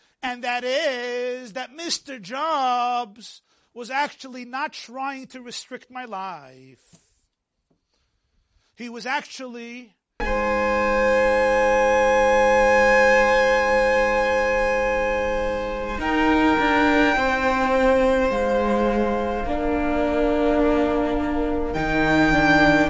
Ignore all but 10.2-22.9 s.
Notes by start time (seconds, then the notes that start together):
10.20 G#3 D#4 C5 G#5
15.98 D#4 A#4 G5
16.58 D4
17.15 C4 C5
18.29 G#3 F5
19.44 A#3 D4 A#4
21.73 D#3 D#4 G5
22.32 D4